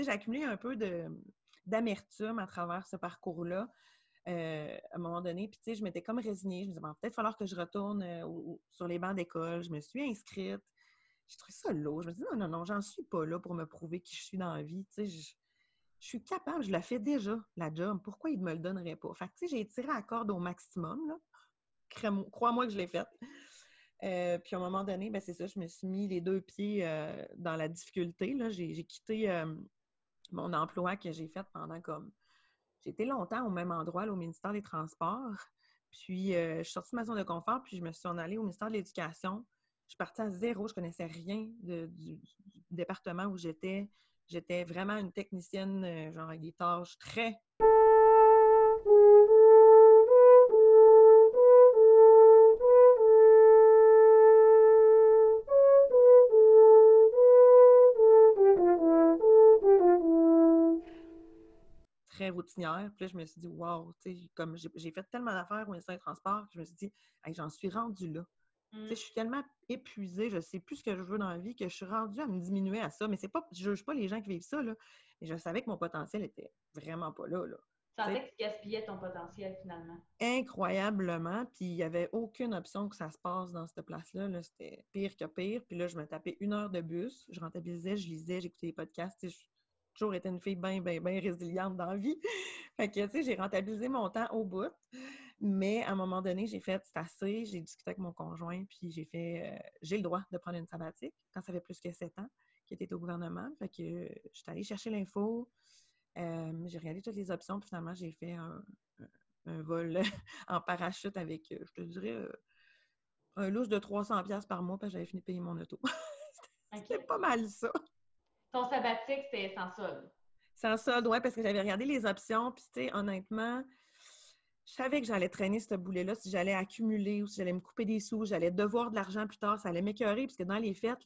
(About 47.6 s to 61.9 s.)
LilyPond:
\new Staff \with { instrumentName = "horn" } { \time 4/4 \tempo 4 = 145 a'2. gis'4 | a'2 b'4 a'4~ | a'4 b'4 a'2 | b'4 a'2.~ |
a'2. cis''4 | b'4 a'2 b'4~ | b'4 a'4 g'8 f'8 e'4 | a'4 g'8 f'8 e'2 | }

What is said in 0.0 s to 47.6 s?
J'ai accumulé un peu d'amertume à travers ce parcours-là. Euh, à un moment donné, puis tu sais, je m'étais comme résignée. Je me disais, peut-être falloir que je retourne euh, sur les bancs d'école. Je me suis inscrite. J'ai trouvé ça lourd. Je me suis dit, non, non, non, j'en suis pas là pour me prouver qui je suis dans la vie. Tu sais, je suis capable, je la fais déjà, la job. Pourquoi il ne me le donnerait pas? Fait que, tu sais, j'ai tiré à corde au maximum, là. Crois-moi que je l'ai fait. Euh, puis à un moment donné, ben c'est ça, je me suis mis les deux pieds euh, dans la difficulté. J'ai, quitté euh, mon emploi que j'ai fait pendant comme. J'ai été longtemps au même endroit, au ministère des Transports. Puis je suis sortie de ma zone de confort, puis je me suis en allée au ministère de l'Éducation. Je suis partie à zéro, je connaissais rien du, département où j'étais. J'étais vraiment une technicienne, genre avec des tâches très,